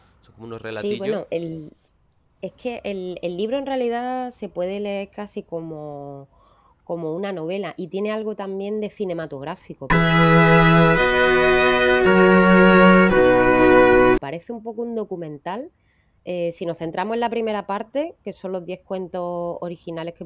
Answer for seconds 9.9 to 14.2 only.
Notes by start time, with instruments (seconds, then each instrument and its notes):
9.90 cello E3 G#4, trumpet B4, violin E5
10.96 cello B3 F#4, violin D#5
12.04 cello F#3, trumpet A#4, violin C#5
13.09 cello B2 D#4, trumpet F#4, violin B4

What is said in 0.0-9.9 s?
Son como unos relatillos. Sí, bueno, el, es que el, el libro en realidad se puede leer casi como, como una novela y tiene algo también de cinematográfico.